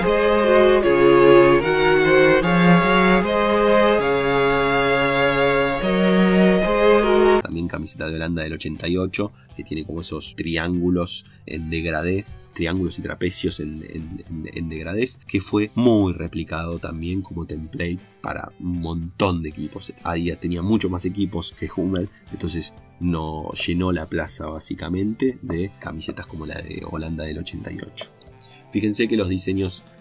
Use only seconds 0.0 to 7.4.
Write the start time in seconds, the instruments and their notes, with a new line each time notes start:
0.00 cello G#3, viola G#4, violin C5 D#5
0.44 viola F#4
0.82 cello C#3, viola F4, violin G#4 C#5
1.59 cello D#3, viola F#4, violin A#4 F#5
2.03 violin C5
2.41 cello F3, viola G#4, violin C#5 F5
2.82 cello F#3
3.21 cello G#3, violin C5 D#5
3.99 cello C#3, violin C#5 F5
5.82 cello F#3, viola A#4, violin D#5
6.62 cello G#3, viola G#4, violin C5
7.02 viola F#4, violin A#4